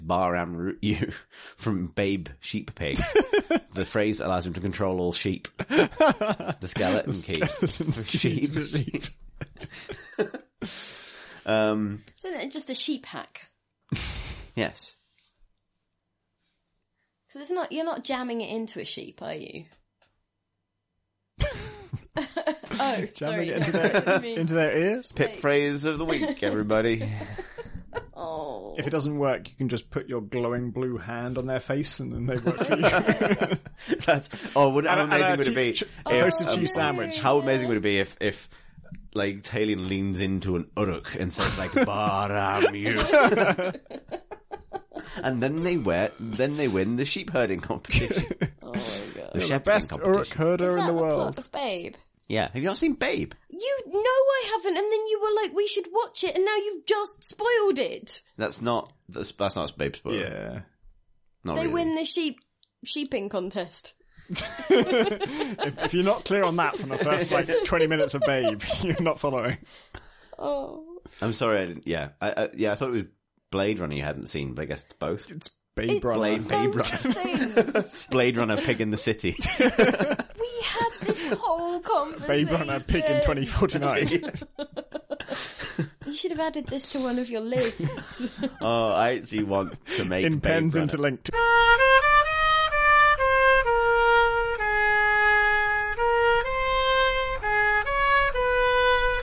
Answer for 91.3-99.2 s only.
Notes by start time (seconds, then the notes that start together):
91.33 A#4
91.78 C5
92.01 D5
92.24 D#5
92.70 D5
93.17 C5
93.64 A#4
94.58 G#4
95.97 A#4
96.44 C5
97.42 G#4
97.85 C#5
98.34 B4